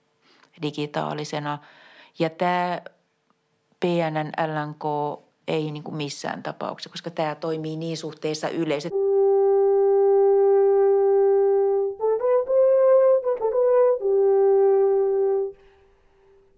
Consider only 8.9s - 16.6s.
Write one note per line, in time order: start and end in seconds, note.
8.90 11.98 G4
11.99 12.20 A4
12.20 12.45 B4
12.46 13.23 C5
13.23 13.36 B4
13.40 13.52 A4
13.52 14.00 B4
14.00 15.54 G4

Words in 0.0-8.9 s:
digitaalisena. Ja tämä PNN LNK ei niin kuin missään tapauksessa, koska tämä toimii niin suhteessa yleisö.